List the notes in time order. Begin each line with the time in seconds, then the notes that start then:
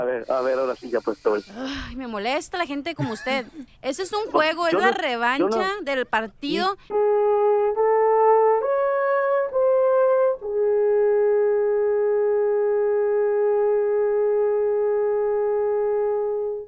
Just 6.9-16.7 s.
6.90 G#4
7.75 A4
8.61 C#5
9.51 C5
10.41 G#4